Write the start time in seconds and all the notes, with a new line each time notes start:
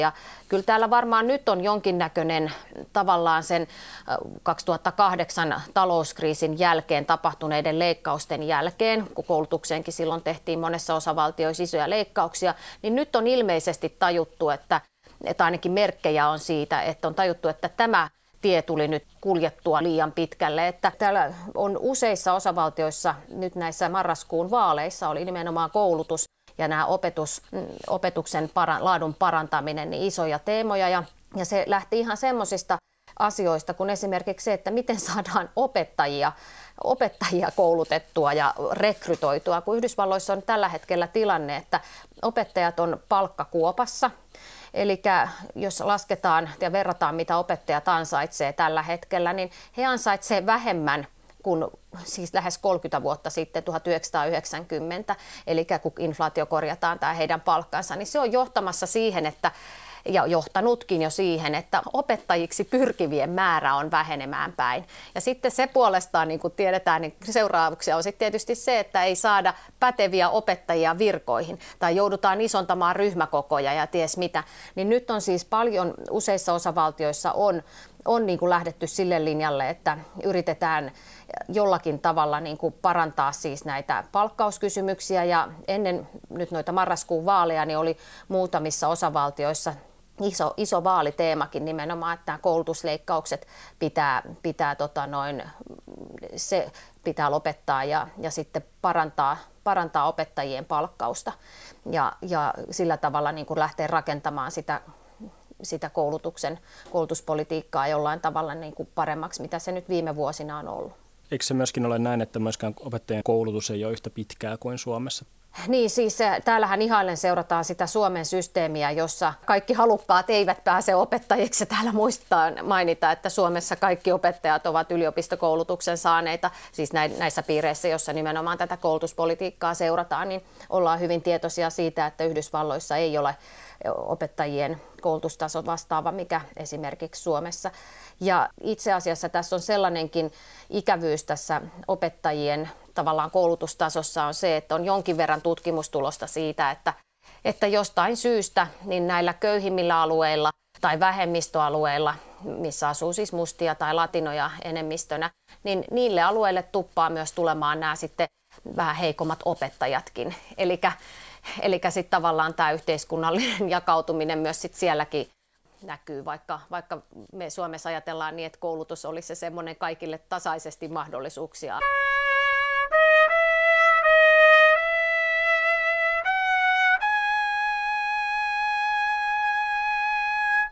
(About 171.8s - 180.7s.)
171.80 C#5
172.91 D#5
173.28 E5
174.02 D#5
174.75 E5
176.24 F#5
177.00 G#5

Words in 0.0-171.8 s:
Ja kyllä täällä varmaan nyt on jonkinnäköinen tavallaan sen 2008 talouskriisin jälkeen tapahtuneiden leikkausten jälkeen, kun koulutukseenkin silloin tehtiin monessa osavaltioissa isoja leikkauksia, niin nyt on ilmeisesti tajuttu, että, että ainakin merkkejä on siitä, että on tajuttu, että tämä tie tuli nyt kuljettua liian pitkälle. Että täällä on useissa osavaltioissa nyt näissä marraskuun vaaleissa oli nimenomaan koulutus ja nämä opetus, mm, opetuksen para, laadun parantaminen, niin isoja teemoja. Ja, ja se lähti ihan semmoisista asioista kuin esimerkiksi se, että miten saadaan opettajia opettajia koulutettua ja rekrytoitua, kun Yhdysvalloissa on tällä hetkellä tilanne, että opettajat on palkkakuopassa. Eli jos lasketaan ja verrataan, mitä opettajat ansaitsee tällä hetkellä, niin he ansaitsevat vähemmän kuin siis lähes 30 vuotta sitten, 1990, eli kun inflaatio korjataan tämä heidän palkkansa, niin se on johtamassa siihen, että ja johtanutkin jo siihen, että opettajiksi pyrkivien määrä on vähenemään päin. Ja sitten se puolestaan, niin kuin tiedetään, niin seuraavaksi on sitten tietysti se, että ei saada päteviä opettajia virkoihin tai joudutaan isontamaan ryhmäkokoja ja ties mitä. Niin nyt on siis paljon, useissa osavaltioissa on, on niin kuin lähdetty sille linjalle, että yritetään jollakin tavalla niin kuin parantaa siis näitä palkkauskysymyksiä. Ja ennen nyt noita marraskuun vaaleja niin oli muutamissa osavaltioissa iso, iso vaaliteemakin nimenomaan, että nämä koulutusleikkaukset pitää, pitää, tota noin, se pitää lopettaa ja, ja sitten parantaa, parantaa opettajien palkkausta. Ja, ja sillä tavalla niin kuin lähteä rakentamaan sitä sitä koulutuksen, koulutuspolitiikkaa jollain tavalla niin kuin paremmaksi, mitä se nyt viime vuosina on ollut. Eikö se myöskin ole näin, että myöskään opettajien koulutus ei ole yhtä pitkää kuin Suomessa? Niin, siis eh, täällähän ihailen seurataan sitä Suomen systeemiä, jossa kaikki halukkaat eivät pääse opettajiksi. Täällä muistetaan mainita, että Suomessa kaikki opettajat ovat yliopistokoulutuksen saaneita, siis näissä piireissä, jossa nimenomaan tätä koulutuspolitiikkaa seurataan, niin ollaan hyvin tietoisia siitä, että Yhdysvalloissa ei ole opettajien koulutustaso vastaava, mikä esimerkiksi Suomessa. Ja itse asiassa tässä on sellainenkin ikävyys tässä opettajien tavallaan koulutustasossa on se, että on jonkin verran tutkimustulosta siitä, että, että jostain syystä niin näillä köyhimmillä alueilla tai vähemmistöalueilla, missä asuu siis mustia tai latinoja enemmistönä, niin niille alueille tuppaa myös tulemaan nämä sitten vähän heikommat opettajatkin. Eli sitten tavallaan tämä yhteiskunnallinen jakautuminen myös sit sielläkin näkyy, vaikka, vaikka me Suomessa ajatellaan niin, että koulutus olisi se semmoinen kaikille tasaisesti mahdollisuuksia